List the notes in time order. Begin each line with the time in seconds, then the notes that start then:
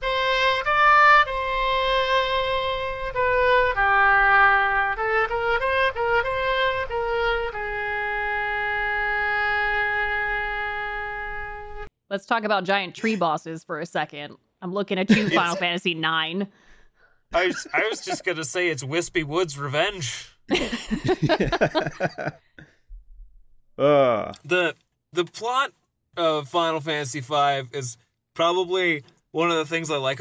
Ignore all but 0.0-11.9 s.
0.02 C5
0.64 D5
1.26 C5
3.14 B4
3.75 G4
4.96 A4
5.29 A#4
5.60 C5
5.95 A#4
6.23 C5
6.89 A#4
7.52 G#4